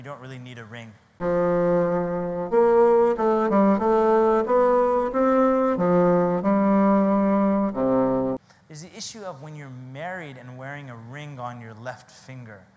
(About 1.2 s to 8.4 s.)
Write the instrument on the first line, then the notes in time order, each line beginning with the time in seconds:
bassoon
1.20 F3
2.50 A#3
3.17 A3
3.49 G3
3.78 A3
4.45 B3
5.12 C4
5.77 F3
6.42 G3
7.73 C3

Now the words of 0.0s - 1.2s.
don't really need a ring.